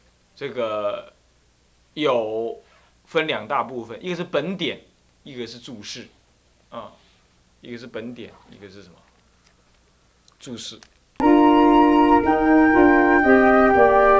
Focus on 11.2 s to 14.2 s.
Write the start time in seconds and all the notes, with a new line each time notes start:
11.20 D4 F4 A#4 A#5
12.24 D#4 G5
12.71 D4 F4
13.22 C4 G4 D#5
13.74 A#3 D5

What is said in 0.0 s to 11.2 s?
这个有分两大部分，一个是本典，一个是注释，啊，一个是本典，一个是什么？注释。